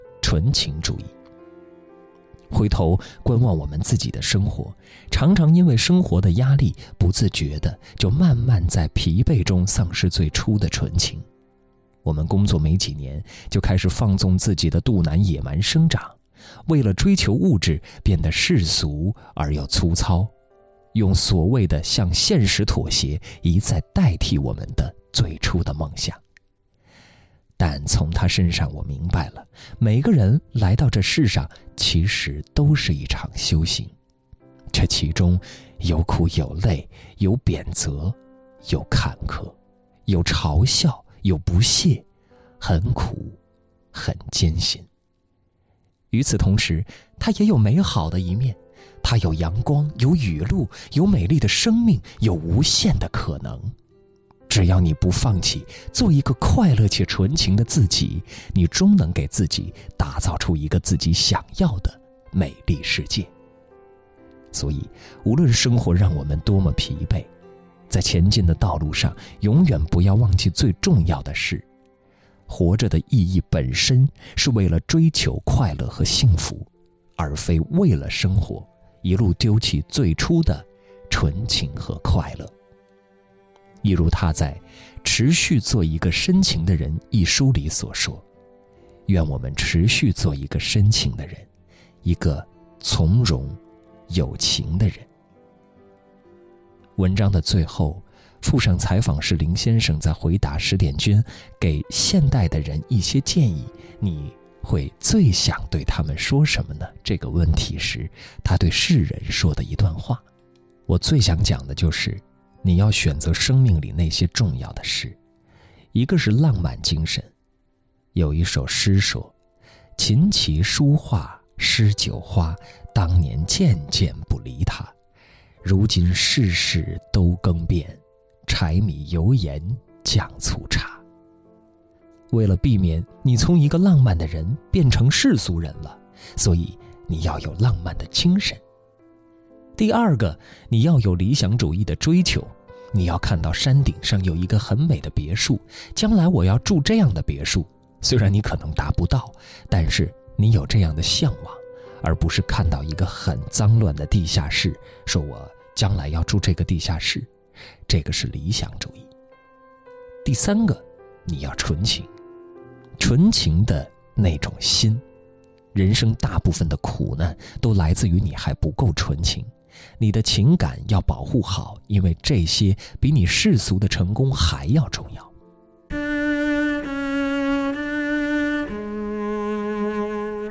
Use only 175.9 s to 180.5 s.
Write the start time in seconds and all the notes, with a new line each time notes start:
175.90 D4
176.84 C#4
177.74 D4
178.68 G#3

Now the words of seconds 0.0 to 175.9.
纯情主义。回头观望我们自己的生活，常常因为生活的压力，不自觉的就慢慢在疲惫中丧失最初的纯情。我们工作没几年，就开始放纵自己的肚腩野蛮生长，为了追求物质，变得世俗而又粗糙。用所谓的向现实妥协，一再代替我们的最初的梦想。但从他身上，我明白了，每个人来到这世上，其实都是一场修行。这其中有苦有累，有贬责，有坎坷，有嘲笑，有不屑，很苦，很艰辛。与此同时，他也有美好的一面。它有阳光，有雨露，有美丽的生命，有无限的可能。只要你不放弃，做一个快乐且纯情的自己，你终能给自己打造出一个自己想要的美丽世界。所以，无论生活让我们多么疲惫，在前进的道路上，永远不要忘记最重要的是：活着的意义本身是为了追求快乐和幸福，而非为了生活。一路丢弃最初的纯情和快乐，一如他在《持续做一个深情的人》一书里所说：“愿我们持续做一个深情的人，一个从容、有情的人。”文章的最后附上采访时林先生在回答石点娟给现代的人一些建议，你。会最想对他们说什么呢？这个问题是他对世人说的一段话。我最想讲的就是，你要选择生命里那些重要的事。一个是浪漫精神，有一首诗说：“琴棋书画诗酒花，当年件件不离他，如今世事都更变，柴米油盐酱醋茶。”为了避免你从一个浪漫的人变成世俗人了，所以你要有浪漫的精神。第二个，你要有理想主义的追求，你要看到山顶上有一个很美的别墅，将来我要住这样的别墅。虽然你可能达不到，但是你有这样的向往，而不是看到一个很脏乱的地下室，说我将来要住这个地下室，这个是理想主义。第三个，你要纯情。纯情的那种心，人生大部分的苦难都来自于你还不够纯情。你的情感要保护好，因为这些比你世俗的成功还要重要。